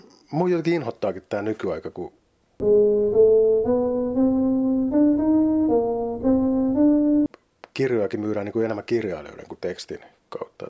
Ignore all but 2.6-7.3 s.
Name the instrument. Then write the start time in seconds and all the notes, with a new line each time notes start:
tuba
2.60 G#3
3.12 A3
3.64 B3
4.15 C4
4.91 D4
5.17 D#4
5.68 A#3
6.23 C4
6.74 D4